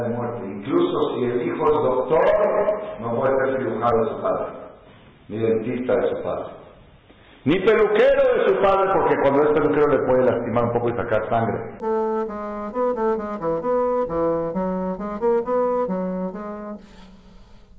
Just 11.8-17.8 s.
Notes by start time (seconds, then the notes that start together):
11.80 A3
12.27 G#3
12.72 B3
12.94 A3
13.16 G#3
13.39 E3
13.61 B3
14.08 E3
14.53 F#3
14.97 G#3
15.19 A#3
15.44 B3
15.87 F#3
16.32 G#3